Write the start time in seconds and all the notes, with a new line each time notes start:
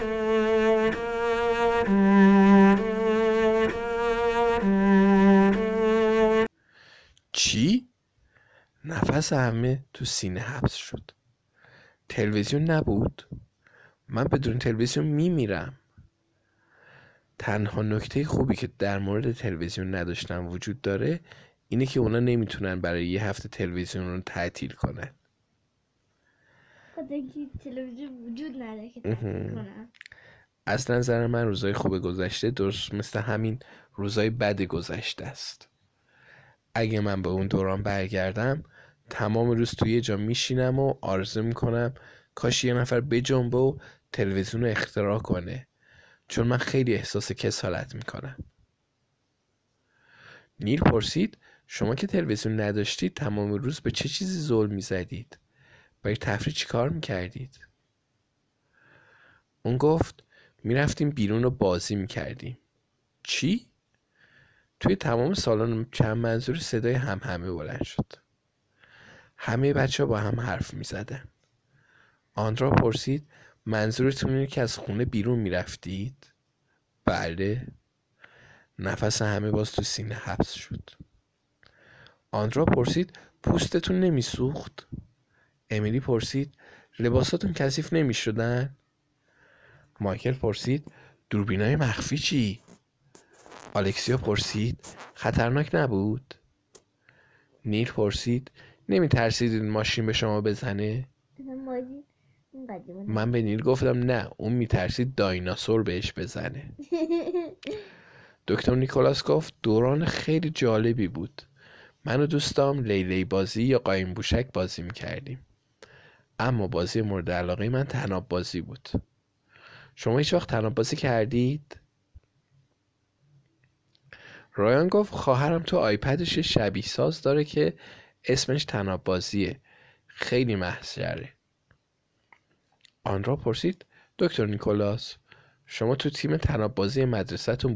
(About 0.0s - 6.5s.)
0.00 A3
0.93 A#3
1.85 G3
2.77 A3
3.70 A#3
4.60 G3
5.54 A3